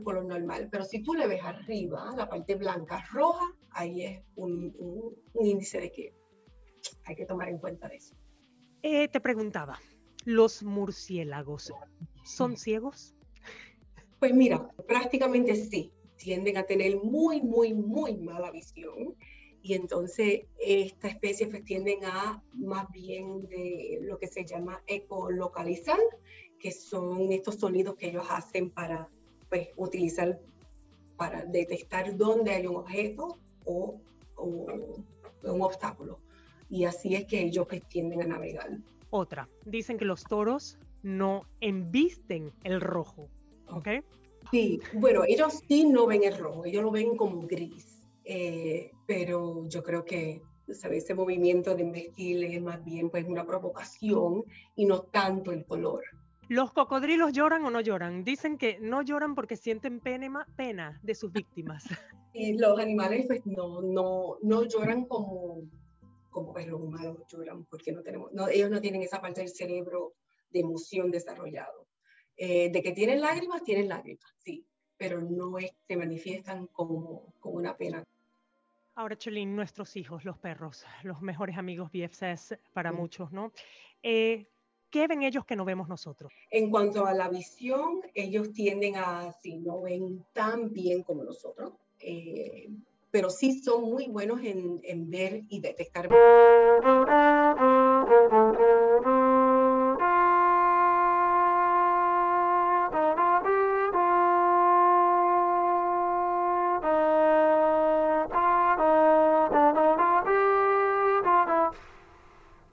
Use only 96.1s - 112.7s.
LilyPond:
\new Staff \with { instrumentName = "trombone" } { \time 4/4 \tempo 4 = 123 ais4. c'8 d'4 c'4 | ais8 a8 ais4 c'2 | f'1~ | f'2 dis'8 f'8 g'4 |
f'1~ | f'2 dis'2~ | dis'4 f'4 dis'4. d'8 | dis'8 f'8 g'2 f'8 e'8 | }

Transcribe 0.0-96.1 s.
color normal, pero si tú le ves arriba, la parte blanca roja, ahí es un, un, índice de que hay que tomar en cuenta eso. Eh, te preguntaba, ¿los murciélagos son ciegos? Pues mira, prácticamente sí, tienden a tener muy, muy, muy mala visión y entonces esta especie pues, tienden a más bien de lo que se llama ecolocalizar, que son estos sonidos que ellos hacen para pues, utilizar para detectar dónde hay un objeto o o un obstáculo. Y así es que ellos pues, tienden a navegar. Otra, dicen que los toros no embisten el rojo, ¿ok? Sí, bueno, ellos sí no ven el rojo, ellos lo ven como gris, eh, pero yo creo que ¿sabe? ese movimiento de embestir es más bien pues una provocación y no tanto el color. ¿Los cocodrilos lloran o no lloran? Dicen que no lloran porque sienten pena, pena de sus víctimas. Y los animales pues no, no, no lloran como, como pues, los humanos lloran, porque no tenemos, no, ellos no tienen esa parte del cerebro de emoción desarrollado. Eh, de que tienen lágrimas, tienen lágrimas, sí, pero no es, se manifiestan como, como una pena. Ahora, Cholín, nuestros hijos, los perros, los mejores amigos BFS para muchos, ¿no? Eh, ¿Qué ven ellos que no vemos nosotros? En cuanto a la visión, ellos tienden a, si no ven tan bien como nosotros, eh, pero sí son muy buenos en, en, ver y detectar